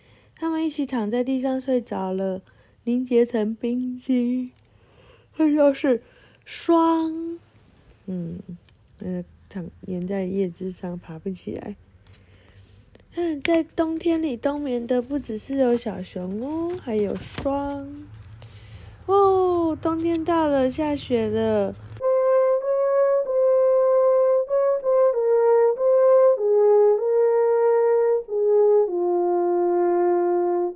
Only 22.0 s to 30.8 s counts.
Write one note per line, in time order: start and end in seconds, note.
22.00 22.61 C5
22.61 23.24 C#5
23.25 24.47 C5
24.47 24.78 C#5
24.82 25.13 C5
25.13 25.76 A#4
25.76 26.37 C5
26.37 26.98 G#4
26.98 28.23 A#4
28.28 28.87 G#4
28.87 30.74 F4